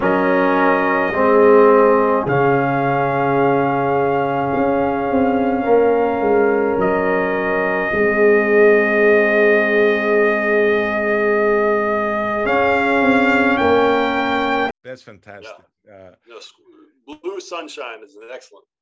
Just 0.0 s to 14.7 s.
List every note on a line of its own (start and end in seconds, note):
0.00 1.13 F#3
0.00 1.12 C#4
0.00 1.13 A#4
0.00 2.27 D#5
1.13 2.25 G#3
1.13 2.26 C4
1.13 5.63 G#4
2.25 4.52 C#3
2.25 7.92 C#4
2.25 6.80 F5
4.54 5.10 C#4
5.10 5.65 C4
5.63 6.20 A#3
5.63 7.89 A#4
6.20 6.76 G#3
6.77 7.90 F#3
6.77 12.46 D#5
7.92 12.46 G#3
7.92 12.44 C4
7.92 13.59 G#4
12.44 14.71 C#4
12.44 13.01 C#4
12.44 13.57 F5
13.01 13.58 C4
13.57 14.71 A#3
13.57 14.71 A#4
13.57 14.70 G5